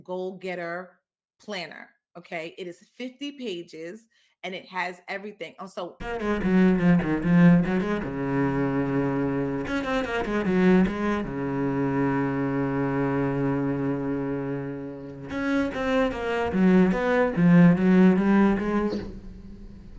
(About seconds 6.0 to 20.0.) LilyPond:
\new Staff \with { instrumentName = "cello" } { \time 4/4 \tempo 4 = 148 ais8 gis8 fis4 f8 dis8 f4 | fis8 gis8 cis2.~ | cis4 cis'8 c'8 ais8 gis8 fis4 | gis4 cis2.~ |
cis1~ | cis2. cis'4 | c'4 ais4 fis4 b4 | f4 fis4 g4 gis4 | }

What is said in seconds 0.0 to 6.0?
Goal Getter Planner. Okay, it is 50 pages and it has everything. And so